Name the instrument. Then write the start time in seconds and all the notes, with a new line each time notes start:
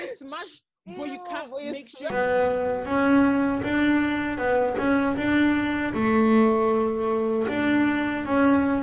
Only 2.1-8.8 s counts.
double bass
2.10 B3
2.84 C#4
3.63 D4
4.38 B3
4.77 C#4
5.16 D4
5.94 A3
7.48 D4
8.25 C#4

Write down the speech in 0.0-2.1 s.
to smash, but you can't but you make sure